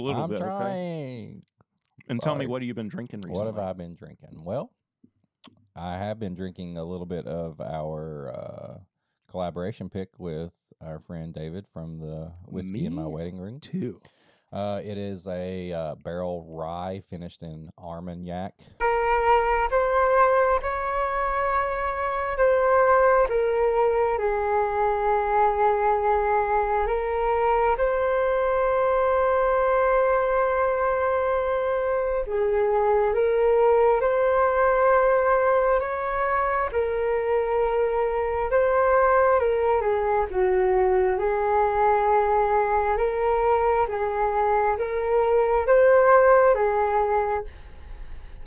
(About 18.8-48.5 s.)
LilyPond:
\new Staff \with { instrumentName = "flute" } { \time 4/4 \tempo 4 = 67 ais'4 c''4 cis''2 | c''4 ais'4 gis'2~ | gis'4 ais'4 c''2~ | c''2. gis'4 |
ais'4 c''2 cis''4 | ais'2 c''4 ais'8 gis'8 | fis'4 gis'2 ais'4 | gis'4 ais'4 c''4 gis'4 | }